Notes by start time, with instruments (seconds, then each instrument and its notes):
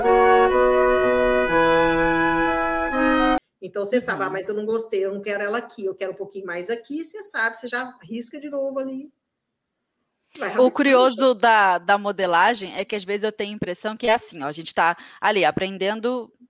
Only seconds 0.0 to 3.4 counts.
0.00 bassoon A#3, clarinet F#4, oboe C#5, flute F#5
0.49 bassoon B3, oboe B4, flute D#5
1.00 bassoon B2
1.46 bassoon E3, clarinet E4, flute G#5
2.44 bassoon E4
2.90 bassoon C4, clarinet D#4, oboe D#5
3.17 flute F#5